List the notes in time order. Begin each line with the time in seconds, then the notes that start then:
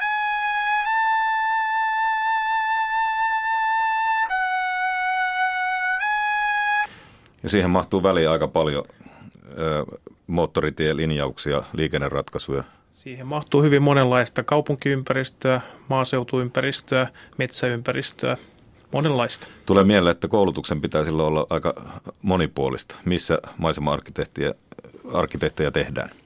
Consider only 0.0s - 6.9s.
0.00 G#5
0.85 A5
4.29 F#5
6.00 G#5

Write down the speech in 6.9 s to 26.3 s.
Ja siihen mahtuu väliin aika paljon ö, moottoritielinjauksia, liikenneratkaisuja. Siihen mahtuu hyvin monenlaista kaupunkiympäristöä, maaseutuympäristöä, metsäympäristöä, monenlaista. Tulee mieleen, että koulutuksen pitää silloin olla aika monipuolista. Missä maisema-arkkitehtejä tehdään?